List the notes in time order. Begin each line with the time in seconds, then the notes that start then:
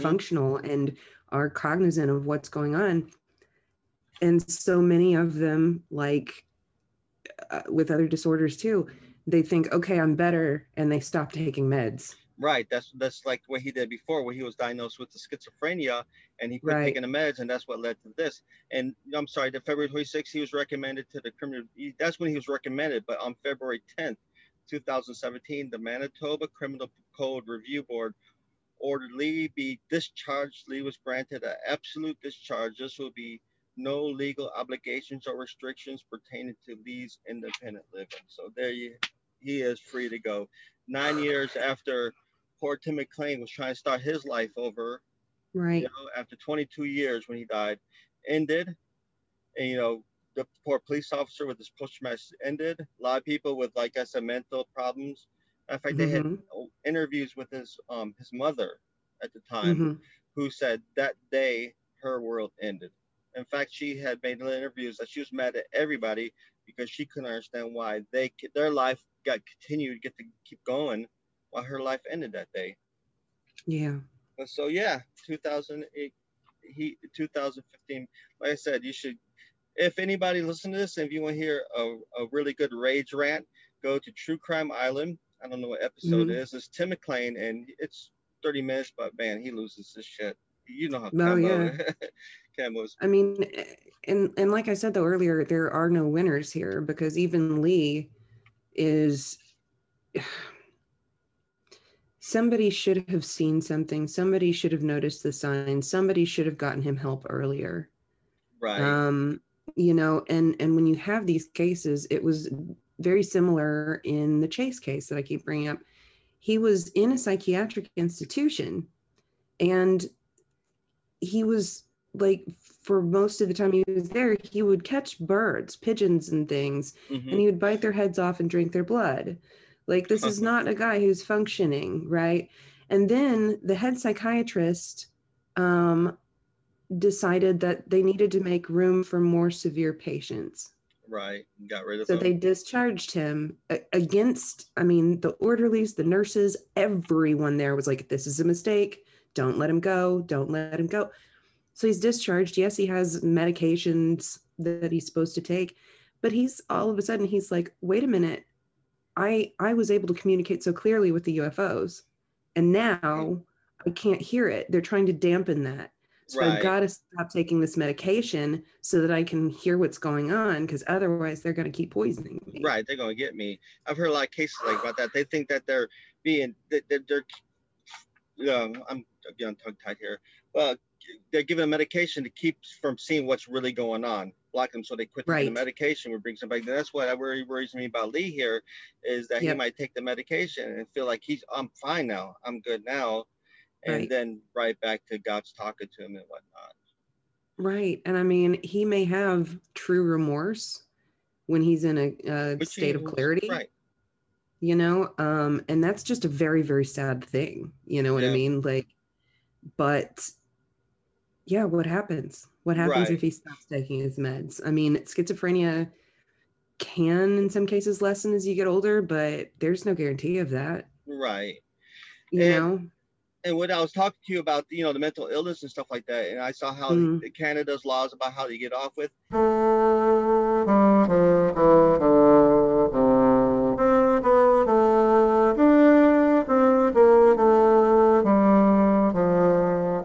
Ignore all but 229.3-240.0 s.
229.32 A3
230.66 G3
231.07 F3
231.54 E3
231.98 D3
232.91 C3
233.76 C4
234.22 B3
234.65 A3
235.55 D4
236.47 C4
236.94 A#3
237.36 A3
238.23 G3
239.13 F3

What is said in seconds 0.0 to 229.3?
functional and are cognizant of what's going on. And so many of them, like uh, with other disorders too, they think, okay, I'm better, and they stop taking meds. Right. That's that's like what he did before, where he was diagnosed with the schizophrenia, and he quit right. taking the meds, and that's what led to this. And I'm sorry, the February 26th, he was recommended to the criminal. That's when he was recommended. But on February 10th, 2017, the Manitoba Criminal Code Review Board ordered Li be discharged. Li was granted an absolute discharge. This will be no legal obligations or restrictions pertaining to Li's independent living. So there you, he is free to go. Nine years after poor Tim McLean was trying to start his life over. Right. You know, after 22 years when he died, ended. And, you know, the poor police officer with his post traumatic ended. A lot of people with, like I said, mental problems. In fact, they mm-hmm. had interviews with his um his mother at the time, mm-hmm. who said that day her world ended. In fact, she had made interviews that she was mad at everybody because she couldn't understand why they their life got continued, get to keep going her life ended that day. Yeah. So yeah, 2008, he 2015. Like I said, you should. If anybody listen to this, and if you want to hear a, a really good rage rant, go to True Crime Island. I don't know what episode mm-hmm. it is. It's Tim McLean, and it's 30 minutes, but man, he loses his shit. You know how oh, yeah. Camo's. I mean, and and like I said though earlier, there are no winners here because even Li is somebody should have seen something. Somebody should have noticed the signs somebody should have gotten him help earlier. Right. Um you know and and when you have these cases it was very similar in the chase case that i keep bringing up. He was in a psychiatric institution and he was like for most of the time he was there he would catch birds pigeons and things mm-hmm. and he would bite their heads off and drink their blood like, this is not a guy who's functioning, right? And then the head psychiatrist um, decided that they needed to make room for more severe patients. Right. Got rid of so they discharged him against, I mean, the orderlies, the nurses, everyone there was like, this is a mistake. Don't let him go. Don't let him go. So he's discharged. Yes, he has medications that he's supposed to take, but he's all of a sudden, he's like, wait a minute. I I was able to communicate so clearly with the UFOs, and now I can't hear it. They're trying to dampen that. So right. I've got to stop taking this medication so that I can hear what's going on because otherwise they're going to keep poisoning me. Right, they're going to get me. I've heard a lot of cases like about that. They think that they're being they're, they're you know, I'm getting tongue tied here. Well, they're given a medication to keep from seeing what's really going on block them so they quit right. the medication We bring somebody. That's what really worries me about Li here is that yep. he might take the medication and feel like he's I'm fine now, I'm good now, and right. then right back to God's talking to him and whatnot. Right, and I mean he may have true remorse when he's in a, a state of clarity. Right. You know, um, and that's just a very, very sad thing. You know what yeah. I mean? Like, but yeah, what happens? What happens right. if he stops taking his meds? I mean, schizophrenia can in some cases lessen as you get older, but there's no guarantee of that. Right. You and, know? And when I was talking to you about, you know, the mental illness and stuff like that, and I saw how mm-hmm. Canada's laws about how they get off with,